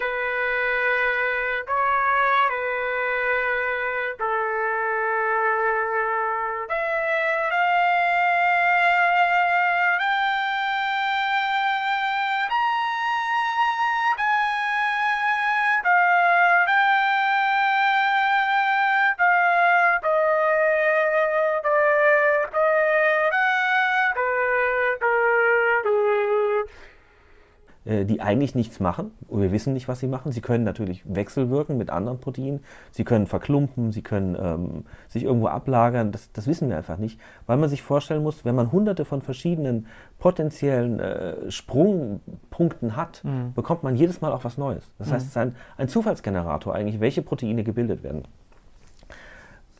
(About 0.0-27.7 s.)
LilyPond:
\new Staff \with { instrumentName = "trumpet" } { \time 4/4 \tempo 4 = 72 b'2 cis''4 b'4~ | b'4 a'2. | e''4 f''2. | g''2. ais''4~ |
ais''4 gis''2 f''4 | g''2. f''4 | dis''2 d''4 dis''4 | fis''4 b'4 ais'4 gis'4 | }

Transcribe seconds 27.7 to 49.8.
die eigentlich nichts machen. Und wir wissen nicht, was sie machen. Sie können natürlich wechselwirken mit anderen Proteinen. Sie können verklumpen, sie können ähm, sich irgendwo ablagern. Das, das wissen wir einfach nicht, weil man sich vorstellen muss, wenn man hunderte von verschiedenen potenziellen äh, Sprungpunkten hat, Mhm. bekommt man jedes Mal auch was Neues. Das Mhm. heißt, es ist ein, ein Zufallsgenerator eigentlich, welche Proteine gebildet werden.